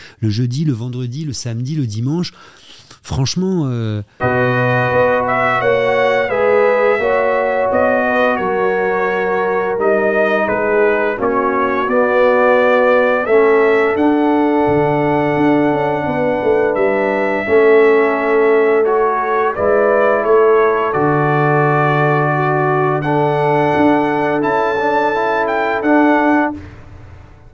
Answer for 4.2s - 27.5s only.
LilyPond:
<<
  \new Staff \with { instrumentName = "trumpet" } { \time 4/4 \tempo 4 = 86 dis''4. e''8 fis''4 e''4~ | e''4 dis''4 cis''2 | dis''4 b'4 cis''4 d''4~ | d''4 e''4 fis''2~ |
fis''2 e''2~ | e''4 cis''4 d''4 cis''4 | d''2. fis''4~ | fis''4 a''4. g''8 fis''4 | }
  \new Staff \with { instrumentName = "horn" } { \time 4/4 b'2 cis''4 b'4 | cis''4. b'8 ais'2~ | ais'4 gis'4 fis'2~ | fis'4 a'2.~ |
a'4 b'2 a'4~ | a'2 b'4 a'4~ | a'2 fis'4 a'4~ | a'1 | }
  \new Staff \with { instrumentName = "trombone" } { \time 4/4 fis'2. gis'4 | fis'1 | dis'2 cis'4 b4~ | b4 cis'4 d'2~ |
d'2. cis'4~ | cis'4 fis'4 e'2 | fis'2. d'4~ | d'4 e'8 d'8 e'4 d'4 | }
  \new Staff \with { instrumentName = "tuba" } { \time 4/4 b,4 b4 ais4 gis4 | ais4 b4 fis2 | g4 gis4 ais4 b4~ | b4 a4 d'4 d4 |
d'8 cis'8 b8 a8 g4 a4~ | a2 gis4 a4 | d1 | d'4 cis'2 d'4 | }
>>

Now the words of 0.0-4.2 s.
le jeudi, le vendredi, le samedi, le dimanche, franchement, euh,